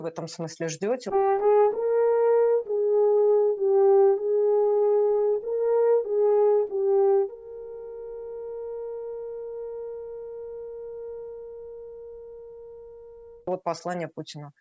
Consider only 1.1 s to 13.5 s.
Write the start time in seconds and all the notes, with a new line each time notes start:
1.10 G4
1.40 G#4
1.72 A#4
2.65 G#4
3.57 G4
4.17 G#4
5.42 A#4
6.04 G#4
6.69 G4
7.28 A#4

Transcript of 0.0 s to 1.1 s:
этом смысле ждете